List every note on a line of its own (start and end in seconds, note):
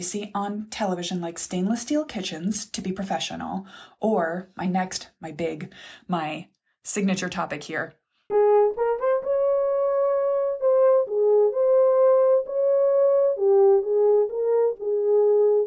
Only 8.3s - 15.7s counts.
8.30 8.74 G#4
8.76 8.99 A#4
8.99 9.22 C5
9.23 10.60 C#5
10.60 11.06 C5
11.07 11.52 G#4
11.52 12.44 C5
12.46 13.36 C#5
13.36 13.82 G4
13.82 14.28 G#4
14.29 14.75 A#4
14.79 15.67 G#4